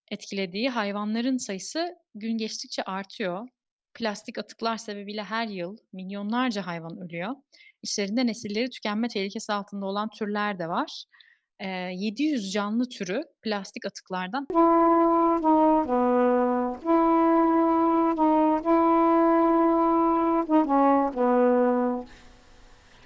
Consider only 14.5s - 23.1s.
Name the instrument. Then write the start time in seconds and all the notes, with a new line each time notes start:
saxophone
14.50 E4
15.40 D#4
15.85 B3
16.81 E4
18.14 D#4
18.61 E4
20.46 D#4
20.64 C#4
21.13 B3